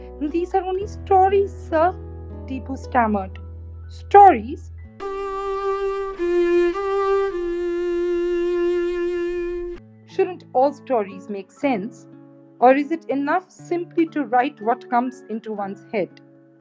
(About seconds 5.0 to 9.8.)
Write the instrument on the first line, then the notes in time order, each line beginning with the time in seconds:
viola
5.00 G4
6.19 F4
6.73 G4
7.30 F4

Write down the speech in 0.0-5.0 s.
these are only stories, sir, Tipu stammered. Stories?